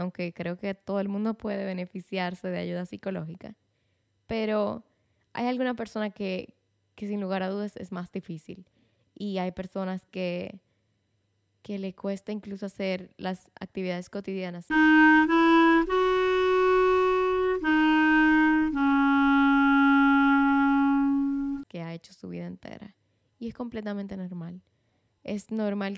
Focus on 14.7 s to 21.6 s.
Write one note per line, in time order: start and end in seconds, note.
14.70 15.26 D#4
15.26 15.84 E4
15.86 17.60 F#4
17.60 18.71 D#4
18.71 21.59 C#4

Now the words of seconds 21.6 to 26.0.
que ha hecho su vida entera. Y es completamente normal. Es normal